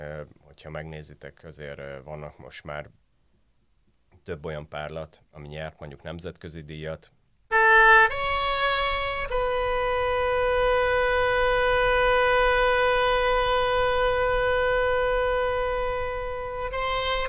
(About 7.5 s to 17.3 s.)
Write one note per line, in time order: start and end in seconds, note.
7.51 8.09 A4
8.09 9.28 C#5
9.30 16.71 B4
16.71 17.28 C5